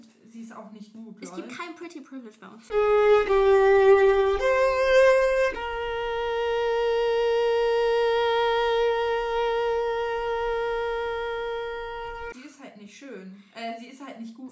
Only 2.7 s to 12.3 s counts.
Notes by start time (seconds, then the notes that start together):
2.70 G#4
3.27 G4
4.39 C5
5.54 A#4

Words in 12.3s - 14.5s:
Sie ist halt nicht schön. Äh, sie ist halt nicht gut.